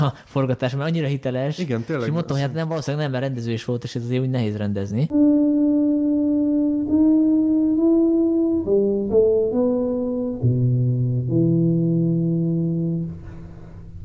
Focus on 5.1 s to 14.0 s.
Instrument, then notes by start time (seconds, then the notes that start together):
tuba
5.10 D4
6.88 D#4
7.76 E4
8.65 G3
9.10 A3
9.52 B3
10.42 B2
11.28 E3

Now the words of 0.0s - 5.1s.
a forgatás, mert annyira hiteles. Igen, tényleg. És mondtam, hogy hát nem, valószínűleg nem, mert rendező is volt, és ez azért úgy nehéz rendezni.